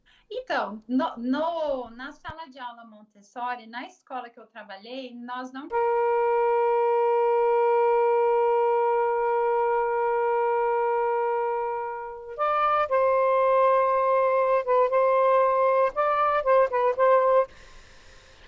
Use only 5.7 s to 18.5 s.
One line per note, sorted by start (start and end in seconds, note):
5.70 12.37 A#4
12.37 12.88 D5
12.88 14.64 C5
14.64 14.89 B4
14.89 15.92 C5
15.94 16.43 D5
16.43 16.69 C5
16.70 16.95 B4
16.96 17.47 C5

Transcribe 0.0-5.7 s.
Então, no, no, na sala de aula Montessori, na escola que eu trabalhei, nós não